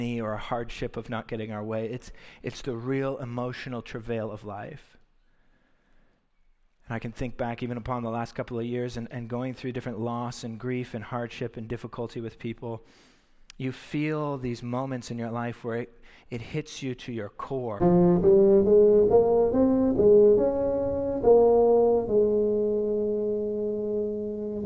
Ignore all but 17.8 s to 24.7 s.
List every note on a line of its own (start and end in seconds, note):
17.80 18.21 F3
18.22 18.64 G3
18.64 19.07 G#3
19.10 19.52 A#3
19.52 19.95 C4
19.97 20.36 G#3
20.36 21.22 C#4
21.23 22.07 A#3
22.07 24.65 G#3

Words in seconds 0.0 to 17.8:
knee or a hardship of not getting our way. It's, it's the real emotional travail of life. And I can think back even upon the last couple of years and, and going through different loss and grief and hardship and difficulty with people. You feel these moments in your life where it, it hits you to your core,